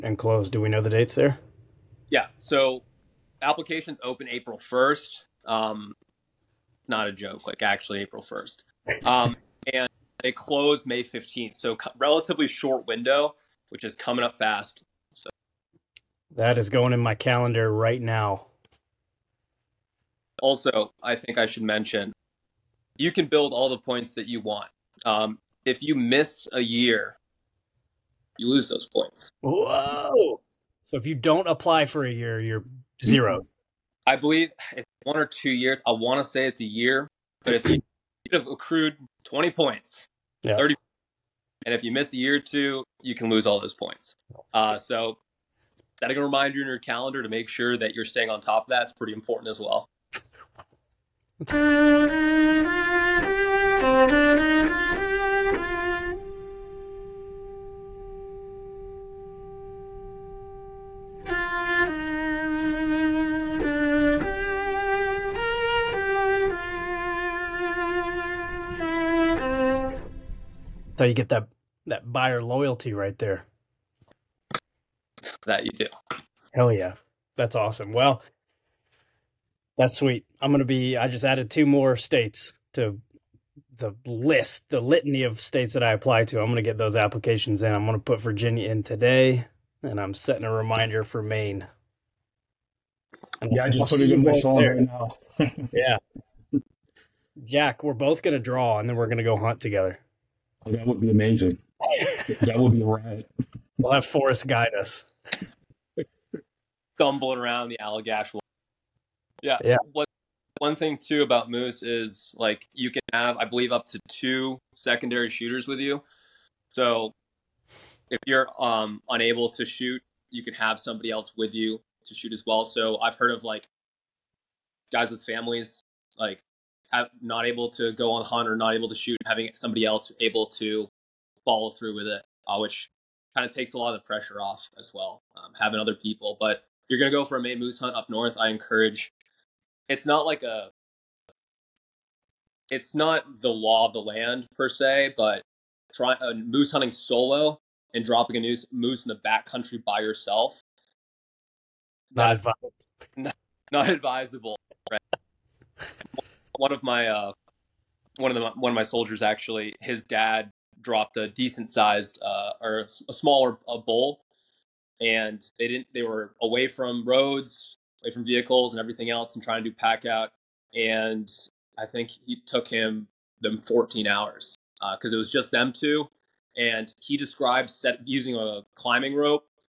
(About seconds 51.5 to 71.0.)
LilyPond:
\new Staff \with { instrumentName = "cello" } { \time 4/4 \tempo 4 = 104 d'4 dis'4 f'4 g'4 | c'8 d'8 dis'8 f'8 g'4 f'4 | g'1~ | g'1~ |
g'4 f'4 dis'2~ | dis'4 d'4 g'2 | ais'4 g'4 f'2~ | f'2 e'4 c'4 | }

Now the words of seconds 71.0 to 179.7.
how you get that that buyer loyalty right there. That you do. Hell yeah. That's awesome. Well, that's sweet. I'm going to be I just added two more states to the list, the litany of states that I apply to. I'm going to get those applications in. I'm going to put Virginia in today, and I'm setting a reminder for Maine. And yeah, I just put it in my phone right now. yeah. Jack, we're both going to draw, and then we're going to go hunt together. Oh, that would be amazing. that would be a riot. We'll have Forrest guide us. Stumbling around the Allagash. Yeah. Yeah. What one thing too about moose is like you can have i believe up to two secondary shooters with you so if you're um, unable to shoot you can have somebody else with you to shoot as well so i've heard of like guys with families like have not able to go on hunt or not able to shoot having somebody else able to follow through with it uh, which kind of takes a lot of the pressure off as well um, having other people but you're going to go for a Maine moose hunt up north i encourage it's not like a it's not the law of the land per se, but trying uh, moose hunting solo and dropping a moose, moose in the backcountry by yourself. Not advisable. Not, not advisable. Right? one of my uh, one of the one of my soldiers actually, his dad dropped a decent sized uh, or a smaller a bull, and they didn't. They were away from roads, away from vehicles, and everything else, and trying to do pack out. And I think he took him them 14 hours because uh, it was just them two. And he described set, using a climbing rope